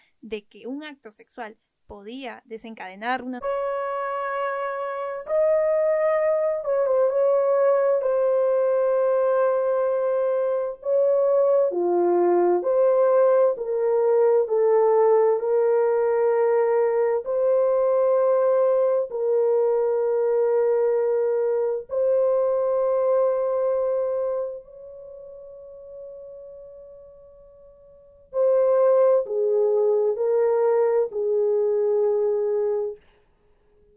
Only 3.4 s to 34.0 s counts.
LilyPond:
\new Staff \with { instrumentName = "horn" } { \time 4/4 \tempo 4 = 65 cis''2 dis''4. cis''16 c''16 | cis''4 c''2. | cis''4 f'4 c''4 ais'4 | a'4 ais'2 c''4~ |
c''4 ais'2. | c''2. cis''4~ | cis''2. c''4 | gis'4 ais'4 gis'2 | }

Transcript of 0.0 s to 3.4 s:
de que un acto sexual podía desencadenar una